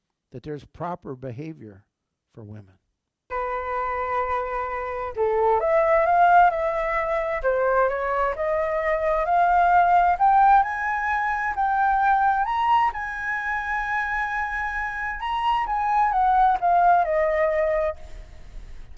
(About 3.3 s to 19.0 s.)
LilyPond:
\new Staff \with { instrumentName = "flute" } { \time 4/4 \tempo 4 = 131 b'1 | a'4 e''4 f''4 e''4~ | e''4 c''4 cis''4 dis''4~ | dis''4 f''2 g''4 |
gis''2 g''2 | ais''4 gis''2.~ | gis''2 ais''4 gis''4 | fis''4 f''4 dis''2 | }